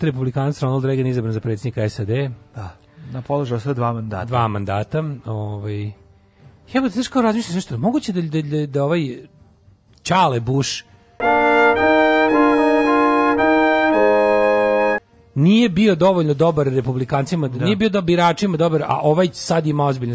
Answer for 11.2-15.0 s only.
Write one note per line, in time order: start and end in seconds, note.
11.20 11.74 A#3
11.20 11.77 D4
11.20 13.92 A#4
11.20 11.75 F5
11.75 12.31 D#4
11.75 12.30 D#4
11.75 12.28 G5
12.28 13.39 D4
12.28 12.57 F4
12.28 13.36 G#5
12.57 12.84 D#4
12.86 13.37 F4
13.37 14.98 D#4
13.37 13.92 D#4
13.37 13.91 G5
13.92 14.98 G#3
13.92 14.98 C5
13.92 14.98 G#5